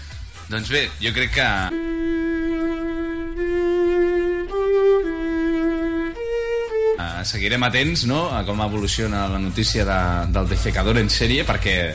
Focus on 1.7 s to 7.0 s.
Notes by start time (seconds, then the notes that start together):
1.70 E4
3.36 F4
4.49 G4
5.03 E4
6.15 A#4
6.69 A4